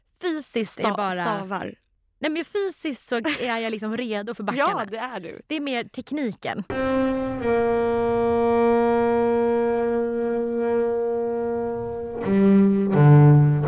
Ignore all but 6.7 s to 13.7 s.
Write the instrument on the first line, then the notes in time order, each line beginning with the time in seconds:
double bass
6.70 C4
7.40 A#3
12.23 G3
12.93 D3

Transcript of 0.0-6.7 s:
fysiskt är det Sta- bara... Stavar. Nej, men fysiskt så är jag liksom redo för backarna. Ja, det är du. Det är mer tekniken.